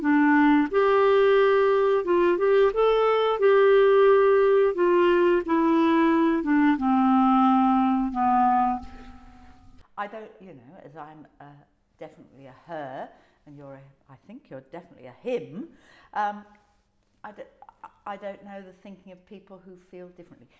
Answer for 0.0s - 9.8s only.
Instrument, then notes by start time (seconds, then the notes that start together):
clarinet
0.00 D4
0.70 G4
2.04 F4
2.37 G4
2.73 A4
3.39 G4
4.74 F4
5.45 E4
6.43 D4
6.77 C4
8.11 B3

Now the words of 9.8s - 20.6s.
I don't, you know, as I'm uh, definitely a her, and you're a, I think you're definitely a him, um, I, don't, I don't know the thinking of people who feel differently.